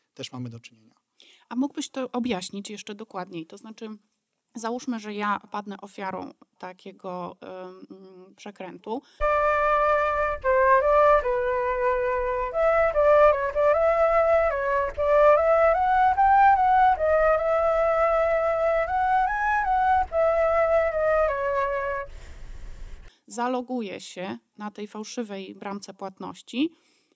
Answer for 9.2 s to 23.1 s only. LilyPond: \new Staff \with { instrumentName = "flute" } { \time 4/4 \tempo 4 = 149 d''2. c''4 | d''4 b'2.~ | b'16 e''4 d''4 cis''8 d''8 e''8.~ | e''4~ e''16 cis''4 d''4 e''8.~ |
e''16 fis''4 g''4 fis''4 dis''8.~ | dis''16 e''2.~ e''8. | fis''4 gis''4 fis''4 e''4~ | e''4 dis''4 cis''2 | }